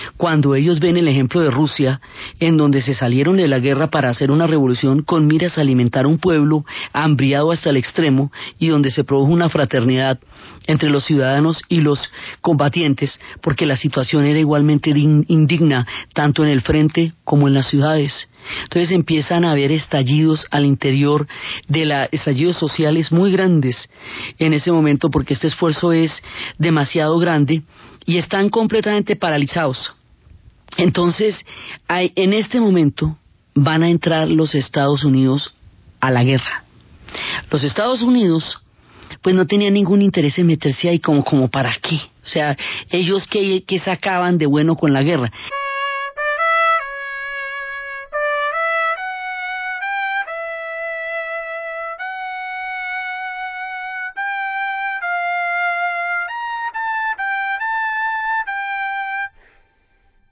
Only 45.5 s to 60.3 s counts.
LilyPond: \new Staff \with { instrumentName = "trumpet" } { \time 4/4 \tempo 4 = 139 cis''4. d''8 e''4 cis''4~ | cis''2 d''4 e''4 | fis''2 g''4 e''4~ | e''2. fis''4~ |
fis''1 | g''2 f''2~ | f''4 ais''4 a''4 g''4 | a''2 g''2 | }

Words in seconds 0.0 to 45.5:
cuando ellos ven el ejemplo de Rusia, en donde se salieron de la guerra para hacer una revolución con miras a alimentar un pueblo hambriado hasta el extremo y donde se produjo una fraternidad entre los ciudadanos y los combatientes, porque la situación era igualmente indigna tanto en el frente como en las ciudades. Entonces empiezan a haber estallidos al interior de la estallidos sociales muy grandes en ese momento porque este esfuerzo es demasiado grande y están completamente paralizados. Entonces, en este momento van a entrar los Estados Unidos a la guerra. Los Estados Unidos pues no tenían ningún interés en meterse ahí como, como para qué. O sea, ellos que, que sacaban de bueno con la guerra.